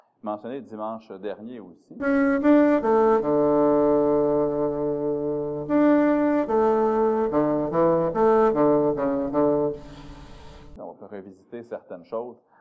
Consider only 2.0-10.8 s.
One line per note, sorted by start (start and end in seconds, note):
2.00 2.41 C#4
2.41 2.81 D4
2.81 3.21 A3
3.21 5.65 D3
5.68 6.47 D4
6.47 7.29 A3
7.30 7.70 D3
7.70 8.11 E3
8.13 8.53 A3
8.53 8.93 D3
8.96 9.31 C#3
9.31 9.72 D3